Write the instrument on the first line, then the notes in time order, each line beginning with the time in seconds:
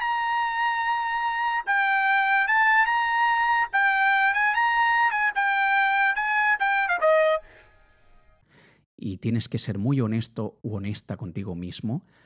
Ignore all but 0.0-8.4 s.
trumpet
0.00 A#5
1.66 G5
2.47 A5
2.85 A#5
3.72 G5
4.34 G#5
4.54 A#5
5.10 G#5
5.35 G5
6.15 G#5
6.59 G5
6.88 F5
7.00 D#5